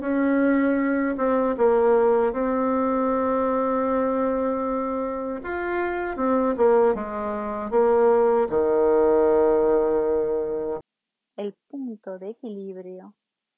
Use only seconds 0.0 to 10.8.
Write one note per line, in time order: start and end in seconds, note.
0.00 1.15 C#4
1.17 1.56 C4
1.57 2.33 A#3
2.33 5.40 C4
5.43 6.16 F4
6.16 6.55 C4
6.57 6.94 A#3
6.94 7.70 G#3
7.70 8.47 A#3
8.49 10.80 D#3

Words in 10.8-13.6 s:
el punto de equilibrio